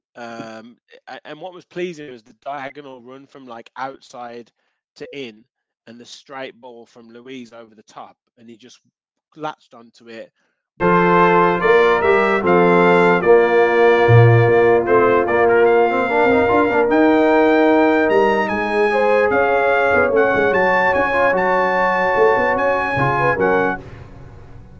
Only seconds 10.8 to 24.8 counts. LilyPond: <<
  \new Staff \with { instrumentName = "trumpet" } { \time 4/4 \tempo 4 = 148 c''2 d''4 e''4 | f''2 d''2~ | d''2 c''4 d''8 ais'8 | f''2. g''4~ |
g''2 ais''4 gis''4~ | gis''4 f''2 fis''4 | a''4 gis''4 a''2~ | a''4 gis''2 fis''4 | }
  \new Staff \with { instrumentName = "horn" } { \time 4/4 a'2 ais'2 | a'2 f'2~ | f'1~ | f'4 ais'2.~ |
ais'2. gis'4 | c''4 cis''2.~ | cis''1~ | cis''2~ cis''8 b'8 ais'4 | }
  \new Staff \with { instrumentName = "trombone" } { \time 4/4 f'2. g'4 | c'2 ais2~ | ais2 c'4 ais4~ | ais8 c'8 d'8 dis'8 f'8 d'8 dis'4~ |
dis'1 | gis'2. cis'4 | fis'4. f'8 fis'2~ | fis'2 f'4 cis'4 | }
  \new Staff \with { instrumentName = "tuba" } { \time 4/4 f2 ais4 g4 | f2 ais2 | ais,4 ais4 a4 ais4~ | ais4. c'8 d'8 ais8 dis'4~ |
dis'2 g4 gis4~ | gis4 cis'4. b8 a8 gis8 | fis4 cis'4 fis2 | a8 b8 cis'4 cis4 fis4 | }
>>